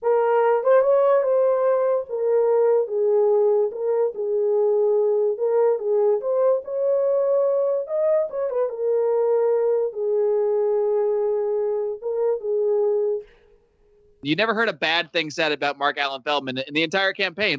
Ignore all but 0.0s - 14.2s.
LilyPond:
\new Staff \with { instrumentName = "horn" } { \time 4/4 \tempo 4 = 145 ais'4. c''8 cis''4 c''4~ | c''4 ais'2 gis'4~ | gis'4 ais'4 gis'2~ | gis'4 ais'4 gis'4 c''4 |
cis''2. dis''4 | cis''8 b'8 ais'2. | gis'1~ | gis'4 ais'4 gis'2 | }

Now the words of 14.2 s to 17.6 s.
You never heard a bad thing said about Marc Allan Feldman in the entire campaign.